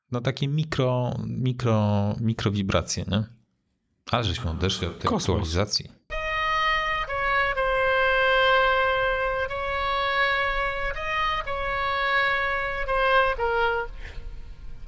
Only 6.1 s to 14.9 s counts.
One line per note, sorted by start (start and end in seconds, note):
6.10 7.07 D#5
7.07 7.55 C#5
7.55 9.48 C5
9.48 10.94 C#5
10.94 11.43 D#5
11.46 12.87 C#5
12.87 13.35 C5
13.38 13.86 A#4